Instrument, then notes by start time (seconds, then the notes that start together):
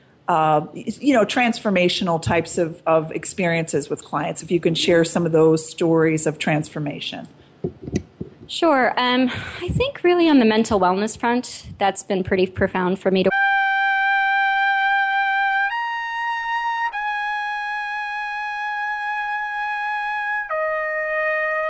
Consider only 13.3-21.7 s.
trumpet
13.30 G5
15.69 A#5
16.92 G#5
20.49 D#5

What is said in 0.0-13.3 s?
uh, you know, transformational types of, of experiences with clients, if you can share some of those stories of transformation. Sure. Um, I think really on the mental wellness front, that's been pretty profound for me to